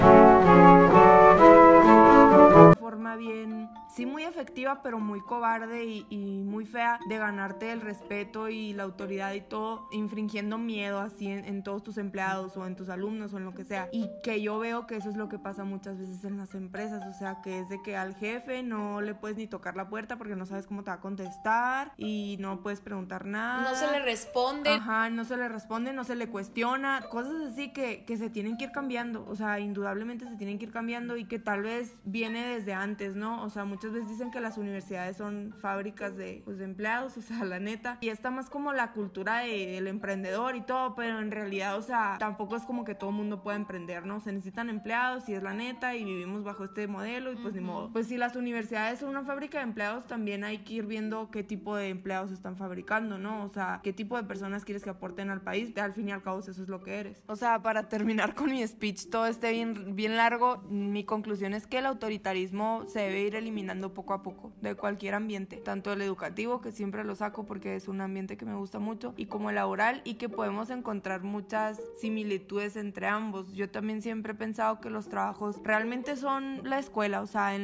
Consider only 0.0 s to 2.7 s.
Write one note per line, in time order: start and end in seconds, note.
0.00 0.43 F#3
0.00 0.42 A3
0.00 0.43 C#4
0.00 0.44 F#4
0.43 0.89 F3
0.43 0.90 C#4
0.43 0.90 G#4
0.43 0.90 C#5
0.90 1.35 F#3
0.90 1.35 F#4
0.90 1.36 A4
0.90 1.37 D5
1.35 1.81 G#3
1.35 2.27 E4
1.35 1.83 B4
1.35 1.83 E5
1.83 2.06 A3
1.83 2.51 A4
1.83 2.30 C#5
2.06 2.29 C#4
2.29 2.52 F#3
2.29 2.51 D4
2.29 2.73 D5
2.51 2.73 E3
2.51 2.73 E4
2.51 2.73 G#4